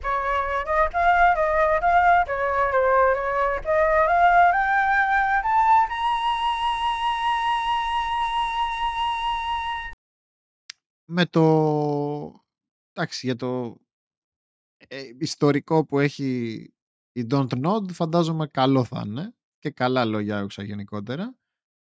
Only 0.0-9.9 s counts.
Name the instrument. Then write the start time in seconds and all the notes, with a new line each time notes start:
flute
0.03 C#5
0.65 D#5
0.93 F5
1.35 D#5
1.80 F5
2.27 C#5
2.71 C5
3.14 C#5
3.64 D#5
4.07 F5
4.52 G5
5.43 A5
5.89 A#5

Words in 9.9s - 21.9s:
με το εντάξει για το ε, ιστορικό που έχει η Don't Nod φαντάζομαι καλό θα είναι και καλά λόγια άκουσα γενικότερα